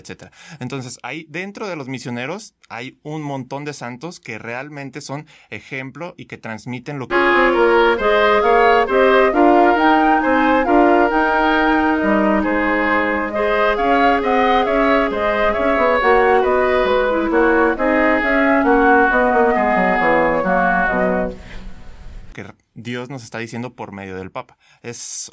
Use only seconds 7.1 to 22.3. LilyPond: <<
  \new Staff \with { instrumentName = "flute" } { \time 4/4 \tempo 4 = 135 cis''2 dis''4 f''4 | dis''4 f''4 g''4 gis''4 | f''4 g''2 dis''4 | c''2 dis''4 f''4 |
fis''4 e''4 dis''4 e''4 | fis''4 dis''4 b'4 cis''4 | dis''4 e''4 fis''4 dis''4~ | dis''4 cis''2 dis''4 | }
  \new Staff \with { instrumentName = "oboe" } { \time 4/4 gis'4 ais'4 c''4 cis''4 | c''4 ais'2 c''4 | ais'1 | gis'2 c''4 cis''4 |
dis''4 cis''4 c''4 cis''4~ | cis''4 b'2 fis'4 | gis'2 fis'2 | gis'2 fis'2 | }
  \new Staff \with { instrumentName = "clarinet" } { \time 4/4 f'2 gis'2 | g'4 f'4 dis'2 | f'4 dis'2.~ | dis'2 gis'2~ |
gis'1 | fis'2~ fis'8 e'4. | dis'4 cis'2 b4~ | b2 ais4 fis4 | }
  \new Staff \with { instrumentName = "bassoon" } { \time 4/4 cis'8 c'8 ais4 gis4 ais4 | c'4 d'4 dis'4 c'4 | d'4 dis'2 g4 | gis2. cis'4 |
c'4 cis'4 gis4 cis'8 b8 | ais4 b4 gis4 ais4 | c'4 cis'4 ais4 b8 ais8 | gis8 fis8 e4 fis4 b,4 | }
>>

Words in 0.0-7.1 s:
etcétera. Entonces, ahí dentro de los misioneros hay un montón de santos que realmente son ejemplo y que transmiten lo